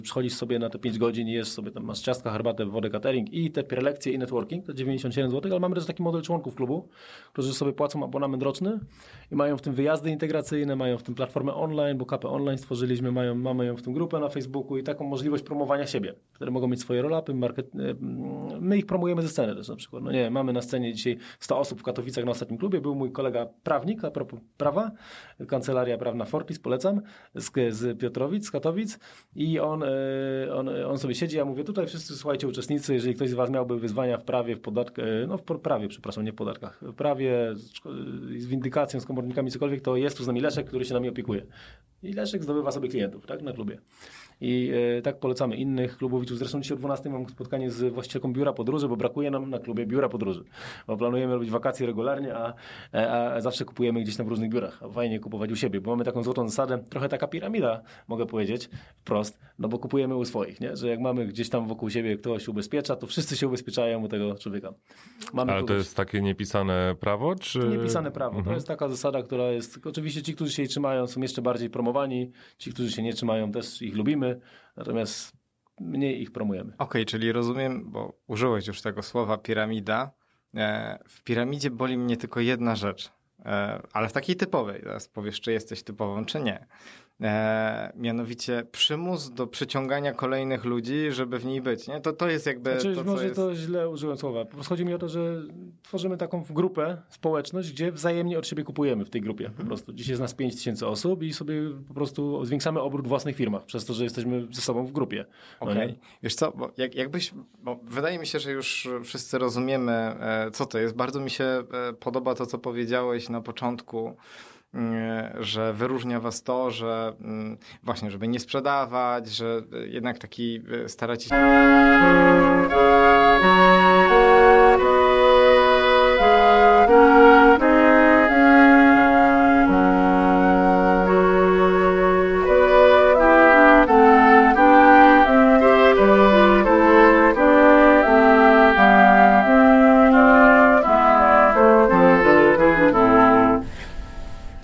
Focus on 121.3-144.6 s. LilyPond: <<
  \new Staff \with { instrumentName = "flute" } { \time 4/4 \tempo 4 = 86 f''4 cis''4 f''4 ais''4 | fis''4 dis''2 f''4 | fis''4 dis''4 f''2 | fis''2 cis''2 |
d''4 e''4 fis''4 g''4 | e''4 d''4 c''4 d''4 | e''4 f''4 e''4 d''4 | e''8 d''8 c''4 b'4 a'4 | }
  \new Staff \with { instrumentName = "oboe" } { \time 4/4 gis'2 cis''2~ | cis''4 b'2. | ais'4 gis'2. | ais'1 |
b'4 g'4 a'4 g'4~ | g'8 c''8 b'4 a'4 g'4~ | g'2. f'4 | e'4. a'4 gis'8 e'4 | }
  \new Staff \with { instrumentName = "clarinet" } { \time 4/4 cis'2 gis'4 fis'4~ | fis'2. gis'4 | cis'4 dis'4 cis'2~ | cis'2 fis'2~ |
fis'4 e'8 d'8 c'4 d'4 | c'8 g'4 f'8 e'4 d'4 | c'4 b4 c'2 | b4 a8 c'8 f'8 e'16 d'16 c'4 | }
  \new Staff \with { instrumentName = "bassoon" } { \time 4/4 cis4 f4 cis4 fis4 | ais4 b2 gis4 | ais4 c'4 cis'4 cis4 | fis1 |
b2 a4 b4 | c'4 g4 a4 b4 | a4 g4 c'2 | gis4 a8 f8 d8 e8 a,4 | }
>>